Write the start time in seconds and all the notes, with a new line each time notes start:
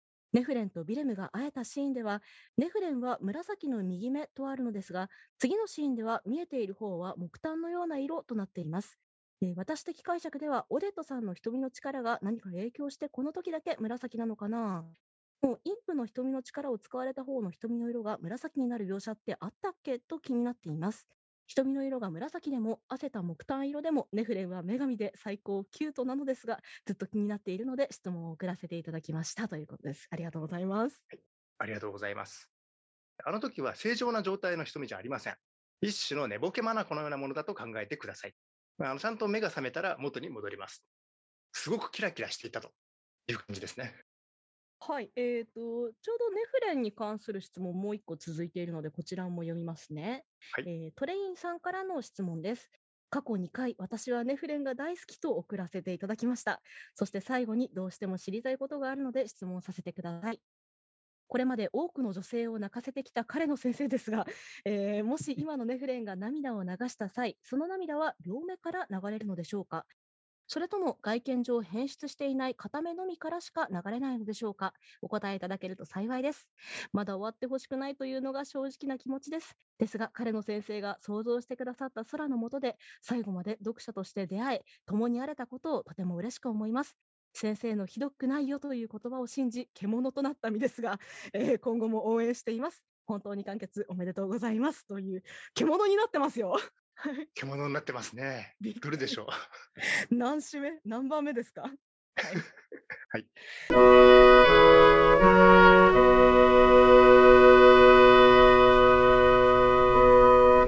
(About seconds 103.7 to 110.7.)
103.70 B2 F#4 B4 D#5
104.44 E3 G#4 C#5
105.18 F#3 F#4 A#4
105.91 B2 B4 D#5
109.92 B3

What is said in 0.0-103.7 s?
ネフレンとビレムが会えたシーンでは、ネフレンは紫の右目とあるのですが、次のシーンでは見えている方は木炭のような色となっています。えー私的解釈では、オデットさんの瞳の力が何か影響して、この時だけ紫なのかな？もうインプの瞳の力を使われた方の瞳の色が紫になる描写ってあったっけ？と気になっています。瞳の色が紫でも、汗た木炭色でも、ネフレンは女神で最高キュートなのですが、ずっと気になっているので質問を送らせていただきましたということです。ありがとうございます。ありがとうございます。あの時は正常な状態の瞳じゃありません。一種の寝ぼけ眼のようなものだと考えてください。まああのちゃんと目が覚めたら元に戻ります。すごくキラキラしていたという感じですね。はい、えーと、ちょうどネフレンに関する質問もう一個続いているので、こちらも読みますね。はいえートレインさんからの質問です。過去2回、私はネフレンが大好きと送らせていただきました。そして最後にどうしても知りたいことがあるので質問させてください。これまで多くの女性を泣かせてきた彼の先生ですが、えーもし今のネフレンが涙を流した際、その涙は両目から流れるのでしょうか？それとも外見上変質していない片目のみからしか流れないのでしょうか？お答えいただけると幸いです。まだ終わってほしくないというのが正直な気持ちです。ですが、彼の先生が想像してくださった空の下で、最後まで読者として出会え、共にあれたことをとても嬉しく思います。先生のひどくないよという言葉を信じ、獣となった身ですが、えー今後も応援しています。本当に完結おめでとうございます。という、獣になってますよ。はい獣になってますね。びっくりどれでしょう。何種目？何番目ですか？はい。はい。